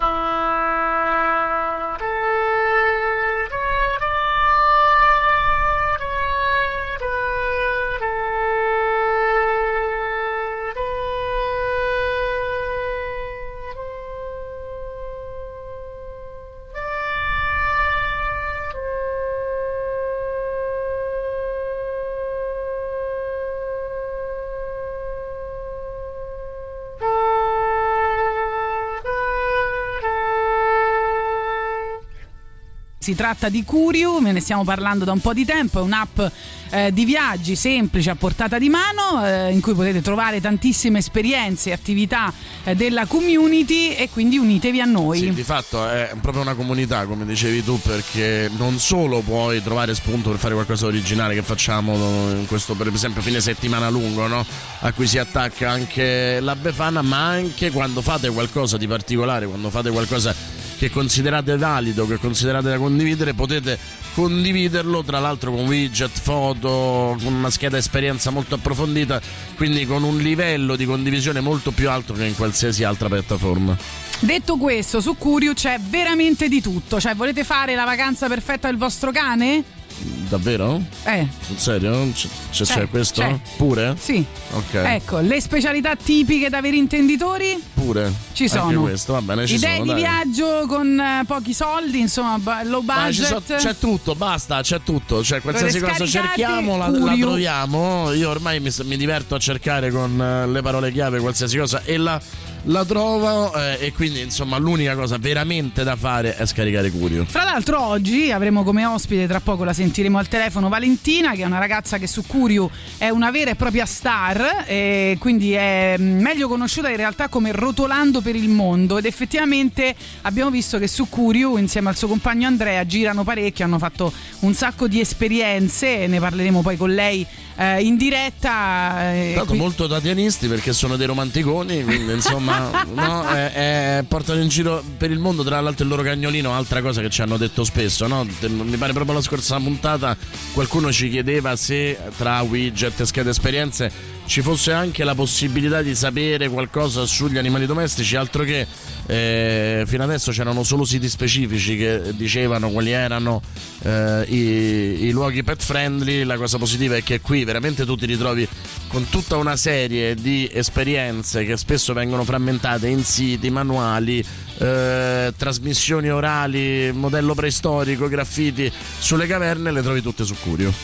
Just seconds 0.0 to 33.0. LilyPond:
\new Staff \with { instrumentName = "oboe" } { \time 4/4 \tempo 4 = 60 e'2 a'4. cis''8 | d''2 cis''4 b'4 | a'2~ a'8. b'4~ b'16~ | b'4.~ b'16 c''2~ c''16~ |
c''8. d''2 c''4~ c''16~ | c''1~ | c''2. a'4~ | a'4 b'4 a'2 | }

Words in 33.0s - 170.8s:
si tratta di Curiu, ve ne stiamo parlando da un po' di tempo, è un'app eh, di viaggi semplice a portata di mano eh, in cui potete trovare tantissime esperienze e attività eh, della community e quindi unitevi a noi. Sì, di fatto è proprio una comunità, come dicevi tu, perché non solo puoi trovare spunto per fare qualcosa di originale che facciamo in questo per esempio fine settimana lungo, no? a cui si attacca anche la Befana, ma anche quando fate qualcosa di particolare, quando fate qualcosa che considerate valido, che considerate da condividere, potete condividerlo tra l'altro con widget, foto, con una scheda esperienza molto approfondita, quindi con un livello di condivisione molto più alto che in qualsiasi altra piattaforma. Detto questo, su Curio c'è veramente di tutto, cioè volete fare la vacanza perfetta del vostro cane? Davvero? Eh. In serio? C- c'è, C'è, c'è questo? c'è. Pure? Sì. Ok. Ecco, le specialità tipiche da veri intenditori? Pure. Ci Anche sono. questo, va bene, ci Idee sono, di dai. viaggio con eh, pochi soldi, insomma, ba- low budget. so- c'è tutto, basta, c'è tutto. Cioè, qualsiasi cosa cerchiamo la, la troviamo. Io ormai mi, mi diverto a cercare con eh, le parole chiave qualsiasi cosa e la, la trovo. eh, e quindi, insomma, l'unica cosa veramente da fare è scaricare Curio. Fra l'altro oggi avremo come ospite, tra poco la sentiremo al telefono, Valentina, che è una ragazza che su Curiu è una vera e propria star, e quindi è meglio conosciuta in realtà come Rotolando per il mondo ed effettivamente abbiamo visto che su Curiu insieme al suo compagno Andrea girano parecchio, hanno fatto un sacco di esperienze, ne parleremo poi con lei eh, in diretta. eh, Tanto qui- molto tatianisti perché sono dei romanticoni, quindi insomma, no, eh, portano in giro per il mondo. Tra l'altro, il loro cagnolino, altra cosa che ci hanno detto spesso, no? Mi pare proprio la scorsa puntata qualcuno ci chiedeva se tra widget e schede esperienze ci fosse anche la possibilità di sapere qualcosa sugli animali domestici, altro che eh, fino adesso c'erano solo siti specifici che dicevano quali erano eh, i, i luoghi pet friendly. La cosa positiva è che qui veramente tu ti ritrovi con tutta una serie di esperienze che spesso vengono frammentate in siti, manuali, eh, trasmissioni orali, modello preistorico, graffiti sulle caverne, le trovi tutte su Curio.